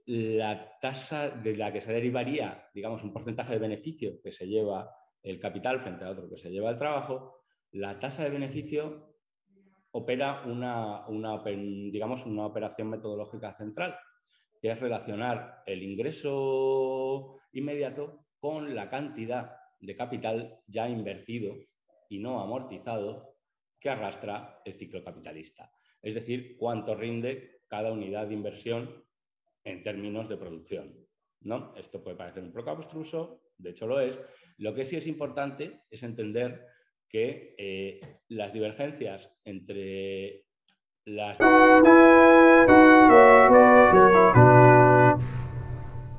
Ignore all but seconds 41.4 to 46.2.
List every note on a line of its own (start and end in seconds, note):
41.40 41.82 D#4
41.40 41.84 F#4
41.40 43.09 B4
41.40 41.82 F#5
41.82 42.66 E4
41.82 42.68 E4
41.82 42.67 G#5
42.67 43.08 D#4
42.67 44.13 F#4
42.67 43.09 F#5
43.08 43.48 A#3
43.08 43.49 C#5
43.08 43.51 E5
43.48 43.90 B3
43.48 43.91 B4
43.48 43.93 D5
43.91 44.33 F#3
43.91 44.33 A#4
43.91 44.34 C#5
44.13 44.34 E4
44.33 45.18 B2
44.33 45.19 D4
44.33 45.17 F#4
44.33 45.18 B4